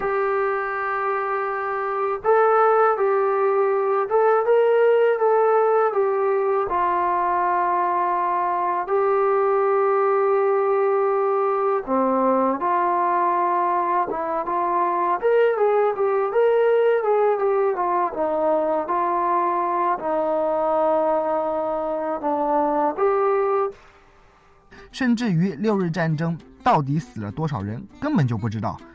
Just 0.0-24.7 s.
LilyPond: \new Staff \with { instrumentName = "trombone" } { \time 4/4 \tempo 4 = 81 g'2. a'4 | g'4. a'8 ais'4 a'4 | g'4 f'2. | g'1 |
c'4 f'2 e'8 f'8~ | f'8 ais'8 gis'8 g'8 ais'4 gis'8 g'8 | f'8 dis'4 f'4. dis'4~ | dis'2 d'4 g'4 | }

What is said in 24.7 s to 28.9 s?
甚至于六日战争到底死了多少人根本就不知道。